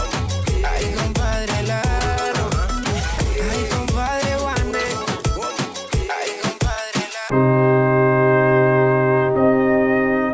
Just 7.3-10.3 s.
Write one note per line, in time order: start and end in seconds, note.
7.30 9.33 C3
7.30 10.34 D#4
7.30 10.34 G4
7.30 9.34 C5
9.34 10.34 C4
9.34 10.34 D#5